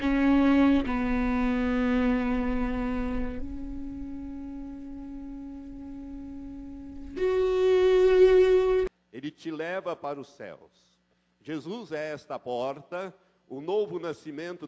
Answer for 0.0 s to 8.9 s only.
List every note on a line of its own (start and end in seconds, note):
0.00 0.85 C#4
0.85 3.39 B3
3.39 7.17 C#4
7.17 8.86 F#4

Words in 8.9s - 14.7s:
Ele te leva para os céus. Jesus é esta porta, o novo nascimento